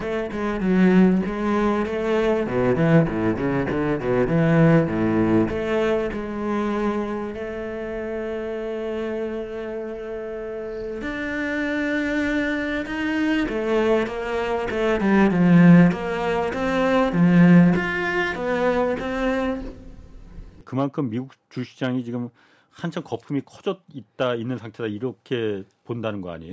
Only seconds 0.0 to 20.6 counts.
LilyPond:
\new Staff \with { instrumentName = "cello" } { \time 4/4 \tempo 4 = 98 a8 gis8 fis4 gis4 a4 | b,8 e8 a,8 cis8 d8 b,8 e4 | a,4 a4 gis2 | a1~ |
a2 d'2~ | d'4 dis'4 a4 ais4 | a8 g8 f4 ais4 c'4 | f4 f'4 b4 c'4 | }